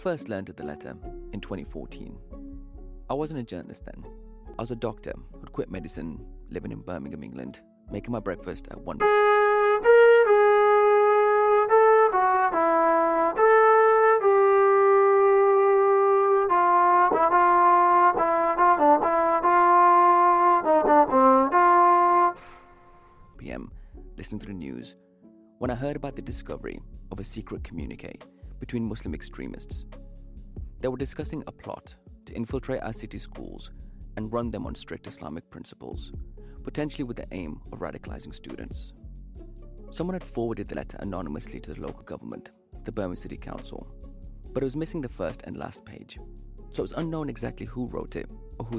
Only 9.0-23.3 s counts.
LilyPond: \new Staff \with { instrumentName = "trombone" } { \time 4/4 \tempo 4 = 144 gis'2 ais'4 gis'4~ | gis'2~ gis'8 a'4 fis'8~ | fis'8 e'2 a'4.~ | a'8 g'2.~ g'8~ |
g'2 f'4. e'8 | f'2 e'4 f'8 d'8 | e'4 f'2. | dis'8 d'8 c'4 f'2 | }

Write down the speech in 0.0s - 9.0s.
first learned of the letter in 2014. I wasn't a journalist then. I was a doctor who'd quit medicine, living in Birmingham, England, making my breakfast at 1